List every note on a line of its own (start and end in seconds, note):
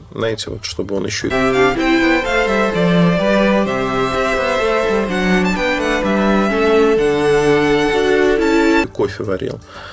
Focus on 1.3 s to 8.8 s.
1.30 1.75 C3
1.30 1.53 C4
1.30 1.77 G4
1.30 1.52 E5
1.52 1.74 D4
1.52 1.76 F5
1.74 2.01 C4
1.74 2.21 E4
1.74 3.18 C5
1.74 2.24 G5
2.01 2.24 B3
2.22 2.46 A3
2.22 3.17 A4
2.22 2.47 F5
2.46 2.70 G3
2.46 2.71 E5
2.74 3.18 F3
2.74 3.66 D5
3.18 3.65 G3
3.18 4.58 G4
3.18 3.64 B4
3.64 4.12 C3
3.64 5.53 C5
3.64 5.08 E5
4.14 4.37 C4
4.37 4.60 B3
4.58 4.83 A3
4.58 5.06 A4
4.88 5.08 G3
5.07 5.55 F#3
5.07 6.48 D4
5.07 5.44 F#5
5.44 5.56 A5
5.55 5.78 B3
5.55 6.49 B4
5.55 5.79 G5
5.78 6.01 A3
5.78 6.03 F#5
6.03 6.50 G3
6.03 6.97 E5
6.48 6.96 A3
6.48 6.95 C#4
6.48 8.84 A4
6.96 7.91 D3
6.96 7.92 D4
6.96 8.39 F#5
7.92 8.39 D4
7.92 8.37 F#4
8.37 8.84 C#4
8.37 8.84 E4
8.37 8.84 A5